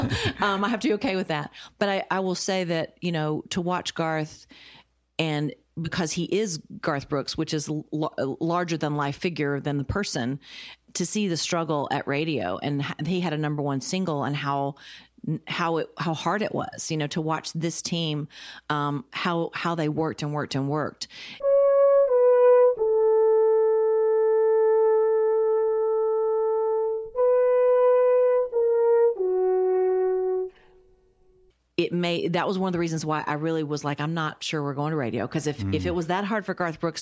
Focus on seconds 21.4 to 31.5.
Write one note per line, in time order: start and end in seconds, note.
21.40 22.07 C#5
22.07 22.75 B4
22.77 27.14 A4
27.14 28.49 B4
28.52 29.16 A#4
29.16 30.50 F#4